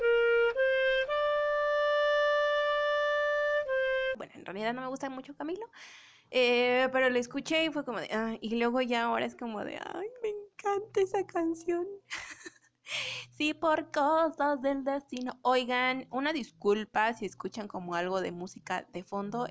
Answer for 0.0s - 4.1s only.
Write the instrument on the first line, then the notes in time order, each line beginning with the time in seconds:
clarinet
0.00 A#4
0.55 C5
1.07 D5
3.65 C5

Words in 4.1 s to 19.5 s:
Bueno, en realidad no me gusta mucho Camilo. Eh, pero la escuché y fue como de... Ah, y luego ya ahora es como de... Ay, me encanta esa canción. Sí, por cosas del destino. Oigan, una disculpa si escuchan como algo de música de fondo.